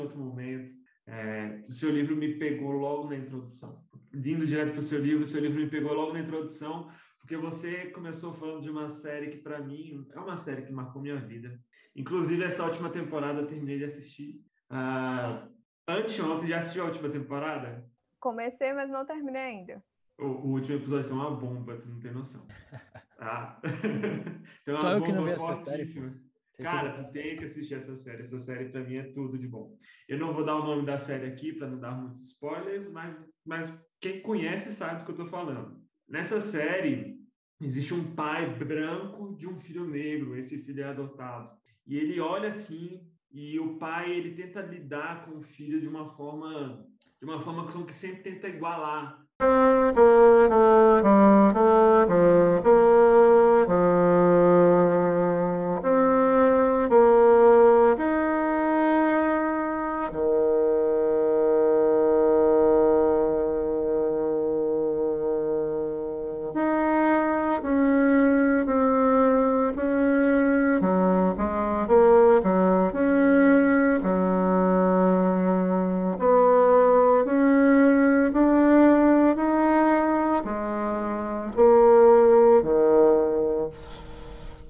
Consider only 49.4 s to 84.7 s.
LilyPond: \new Staff \with { instrumentName = "bassoon" } { \time 4/4 \tempo 4 = 56 c'8 ais8 a8 g8 a8 f8 ais4 | f2 c'4 ais4 | dis'2 dis2~ | dis1 |
dis'4 cis'4 c'4 cis'4 | fis8 gis8 ais8 fis8 cis'4 fis4~ | fis4 b4 cis'4 d'4 | dis'4 gis4 ais4 dis4 | }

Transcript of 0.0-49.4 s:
em outro momento, é, o seu livro me pegou logo na introdução. Vindo direto para o seu livro, o seu livro me pegou logo na introdução, porque você começou falando de uma série que, para mim, é uma série que marcou minha vida. Inclusive, essa última temporada eu terminei de assistir. Ah, anteontem, já assistiu a última temporada? Comecei, mas não terminei ainda. O, o último episódio tem uma bomba, tu não tem noção. Ah. Só eu que não vi essa série. Cara, tu tem que assistir essa série. Essa série para mim é tudo de bom. Eu não vou dar o nome da série aqui para não dar muitos spoilers, mas, mas quem conhece sabe do que eu estou falando. Nessa série existe um pai branco de um filho negro. Esse filho é adotado e ele olha assim e o pai ele tenta lidar com o filho de uma forma de uma forma que sempre tenta igualar